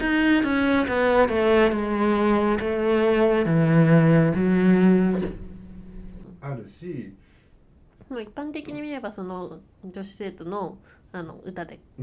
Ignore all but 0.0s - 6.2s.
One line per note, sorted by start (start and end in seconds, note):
0.00 0.43 D#4
0.43 0.87 C#4
0.87 1.28 B3
1.28 1.71 A3
1.71 2.58 G#3
2.60 3.45 A3
3.45 4.32 E3
4.34 5.21 F#3